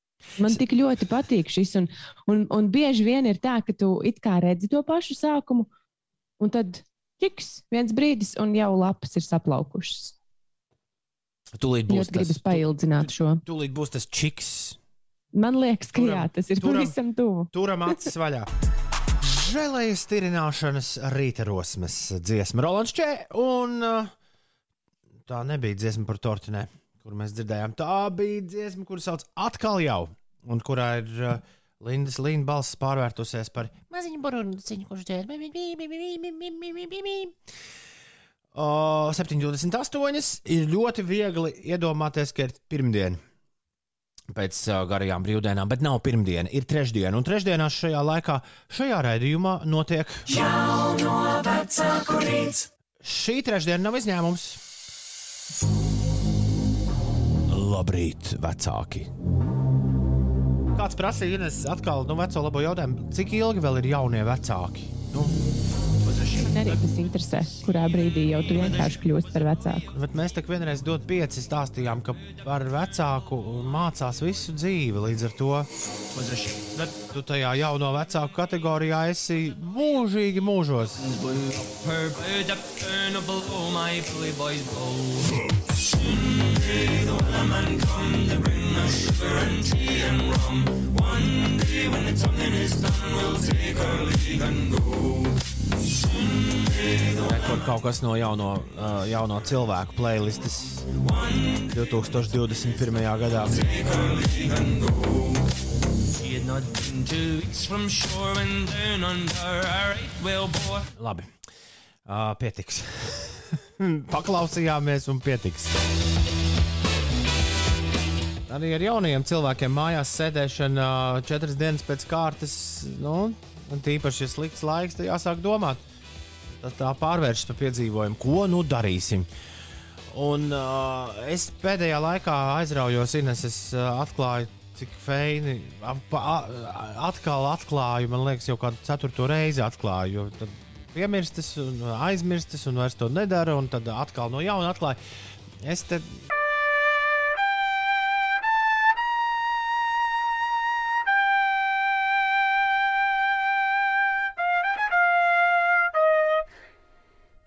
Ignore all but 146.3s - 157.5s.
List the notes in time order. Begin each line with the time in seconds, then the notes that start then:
146.30 D5
147.36 G5
148.42 A5
148.96 A#5
151.05 G5
154.37 F5
154.63 G5
154.77 G#5
154.90 F5
155.93 D#5